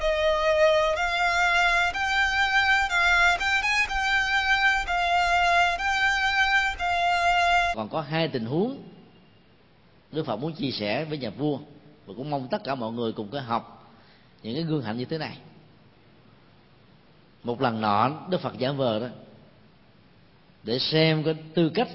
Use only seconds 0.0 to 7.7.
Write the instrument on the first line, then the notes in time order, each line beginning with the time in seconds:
violin
0.00 D#5
0.95 F5
1.94 G5
2.89 F5
3.39 G5
3.62 G#5
3.88 G5
4.87 F5
5.78 G5
6.79 F5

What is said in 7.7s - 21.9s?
còn có hai tình huống Đức Phật muốn chia sẻ với nhà vua và cũng mong tất cả mọi người cùng có học những cái gương hạnh như thế này. Một lần nọ Đức Phật giả vờ đó để xem cái tư cách